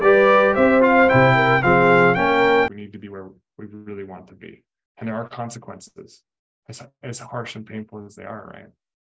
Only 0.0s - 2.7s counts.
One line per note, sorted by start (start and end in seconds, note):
0.00 0.54 G3
0.00 0.80 G4
0.00 0.54 B4
0.00 0.54 D5
0.54 1.10 C4
0.54 1.34 C5
0.54 0.81 E5
0.80 1.07 F4
0.80 1.09 F5
1.08 1.63 C3
1.08 1.61 E4
1.08 1.62 G5
1.35 1.62 A#4
1.62 2.16 F3
1.62 2.15 C4
1.62 2.16 G#4
1.62 2.14 F5
2.14 2.68 A#3
2.14 2.68 C#4
2.14 2.68 A#4
2.14 2.68 G5